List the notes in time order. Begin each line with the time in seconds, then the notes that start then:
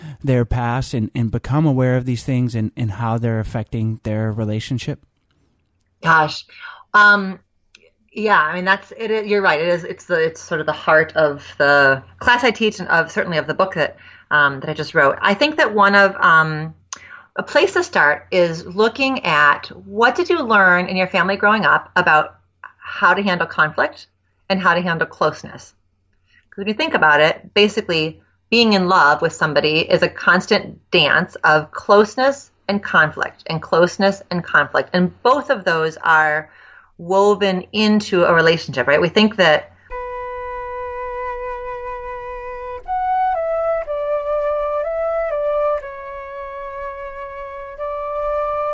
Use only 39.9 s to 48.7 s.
39.90 B4
42.85 F#5
43.34 E5
43.86 D5
44.83 E5
45.31 D5
45.81 C#5
47.77 D5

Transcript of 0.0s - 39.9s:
their past and, and become aware of these things and, and how they're affecting their relationship? Gosh. Um yeah i mean that's it you're right. It is it's the it's sort of the heart of the class i teach and of certainly of the book that um, that I just wrote. I think that one of um, a place to start is looking at what did you learn in your family growing up about how to handle conflict and how to handle closeness. Because when you think about it, basically being in love with somebody is a constant dance of closeness and conflict, and closeness and conflict, and both of those are woven into a relationship, right? We think that